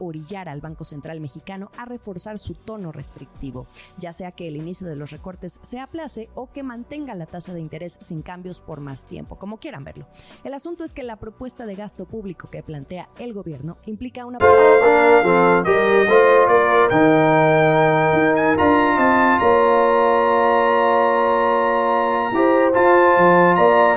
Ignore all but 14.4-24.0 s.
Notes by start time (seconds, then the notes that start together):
14.40 A3 F4 C5 F5
14.58 D#4
14.81 A#3 D4 A#4
15.22 F3 C4 A4
15.64 G3 G4 A#4 D#5
16.07 A3 F4 C5
16.47 A#3 A#4 D5
16.89 D#3 D#4 G5
18.13 D#4
18.35 G#5
18.57 D4 F4 A#5
18.95 C4 D#5 A5
19.39 A#3 C#5 A#5
22.31 E4 G4 C5
22.73 F4 A5
23.16 F3
23.55 A#3 D5 A#5